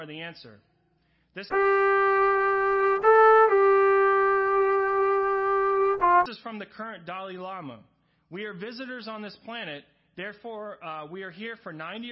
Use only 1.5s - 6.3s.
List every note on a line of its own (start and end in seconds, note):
1.51 3.01 G4
3.02 3.49 A4
3.49 5.99 G4
6.00 6.25 F4